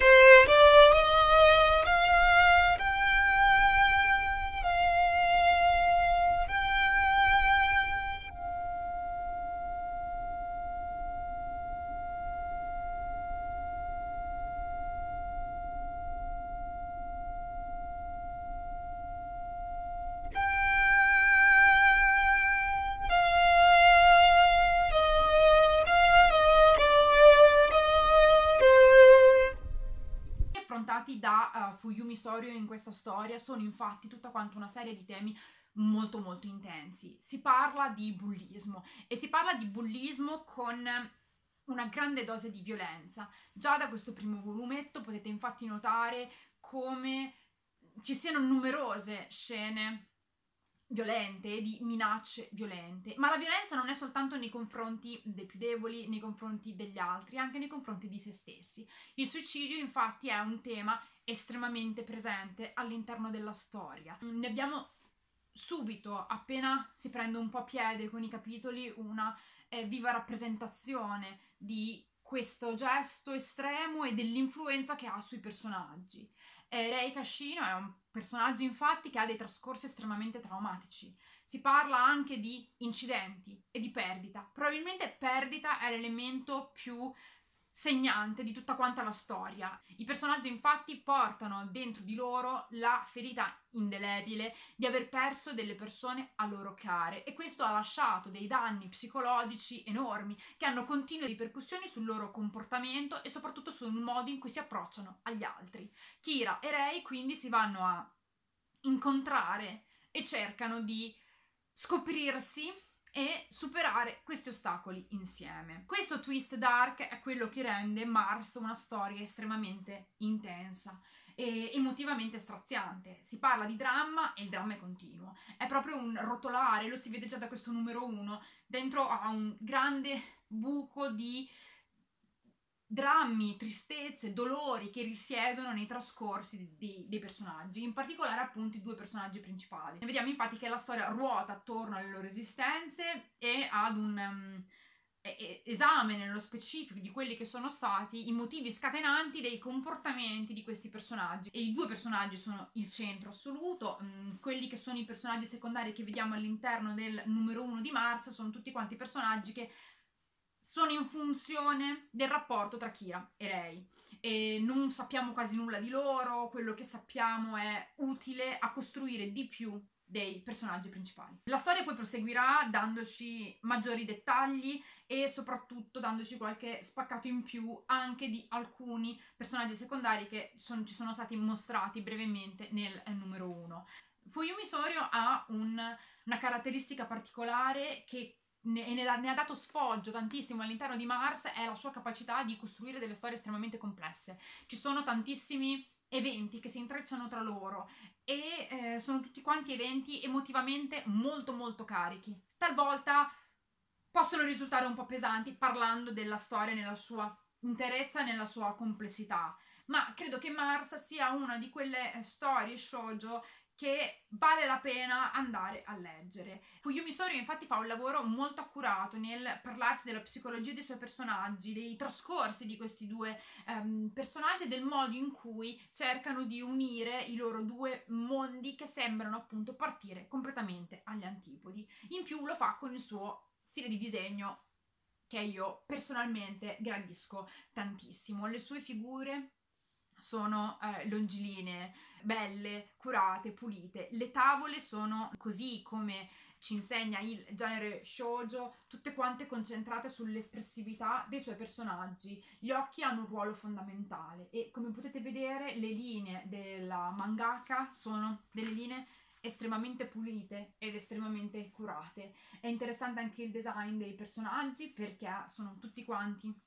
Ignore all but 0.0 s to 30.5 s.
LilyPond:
\new Staff \with { instrumentName = "violin" } { \time 4/4 \tempo 4 = 65 c''8 d''8 dis''4 f''4 g''4~ | g''4 f''2 g''4~ | g''4 f''2.~ | f''1~ |
f''1~ | f''2 g''2~ | g''4 f''2 dis''4 | f''8 dis''8 d''4 dis''4 c''4 | }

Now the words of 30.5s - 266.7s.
affrontati da uh, Fuyumi Sorio in questa storia sono infatti tutta quanta una serie di temi molto molto intensi. Si parla di bullismo e si parla di bullismo con una grande dose di violenza. Già da questo primo volumetto potete infatti notare come ci siano numerose scene violente, di minacce violente, ma la violenza non è soltanto nei confronti dei più deboli, nei confronti degli altri, anche nei confronti di se stessi. Il suicidio infatti è un tema estremamente presente all'interno della storia. Ne abbiamo subito, appena si prende un po' piede con i capitoli, una eh, viva rappresentazione di questo gesto estremo e dell'influenza che ha sui personaggi. Eh, Rei Cascino è un personaggio infatti che ha dei trascorsi estremamente traumatici. Si parla anche di incidenti e di perdita. Probabilmente perdita è l'elemento più segnante di tutta quanta la storia. I personaggi infatti portano dentro di loro la ferita indelebile di aver perso delle persone a loro care e questo ha lasciato dei danni psicologici enormi che hanno continue ripercussioni sul loro comportamento e soprattutto sul modo in cui si approcciano agli altri. Kira e Rei quindi si vanno a incontrare e cercano di scoprirsi e superare questi ostacoli insieme. Questo twist dark è quello che rende Mars una storia estremamente intensa e emotivamente straziante. Si parla di dramma e il dramma è continuo. È proprio un rotolare, lo si vede già da questo numero uno, dentro a un grande buco di drammi, tristezze, dolori che risiedono nei trascorsi dei, dei, personaggi, in particolare appunto i due personaggi principali. Vediamo infatti che la storia ruota attorno alle loro esistenze e ad un um, esame nello specifico di quelli che sono stati i motivi scatenanti dei comportamenti di questi personaggi. E i due personaggi sono il centro assoluto, um, quelli che sono i personaggi secondari che vediamo all'interno del numero uno di Mars sono tutti quanti personaggi che sono in funzione del rapporto tra Kira e Rei e non sappiamo quasi nulla di loro, quello che sappiamo è utile a costruire di più dei personaggi principali. La storia poi proseguirà dandoci maggiori dettagli e soprattutto dandoci qualche spaccato in più anche di alcuni personaggi secondari che son, ci sono stati mostrati brevemente nel eh, numero 1. Fuyumi Sorio ha un, una caratteristica particolare che ne, ne, ne, ha dato sfoggio tantissimo all'interno di Mars è la sua capacità di costruire delle storie estremamente complesse. Ci sono tantissimi eventi che si intrecciano tra loro e eh, sono tutti quanti eventi emotivamente molto molto carichi. Talvolta possono risultare un po' pesanti parlando della storia nella sua interezza, nella sua complessità, ma credo che Mars sia una di quelle storie shoujo che vale la pena andare a leggere. Fuyumi Sorio infatti fa un lavoro molto accurato nel parlarci della psicologia dei suoi personaggi, dei trascorsi di questi due um, personaggi e del modo in cui cercano di unire i loro due mondi che sembrano appunto partire completamente agli antipodi. In più lo fa con il suo stile di disegno che io personalmente gradisco tantissimo. Le sue figure sono eh, longilinee, belle, curate, pulite. Le tavole sono così come ci insegna il genere shoujo, tutte quante concentrate sull'espressività dei suoi personaggi. Gli occhi hanno un ruolo fondamentale e come potete vedere le linee della mangaka sono delle linee estremamente pulite ed estremamente curate. È interessante anche il design dei personaggi perché sono tutti quanti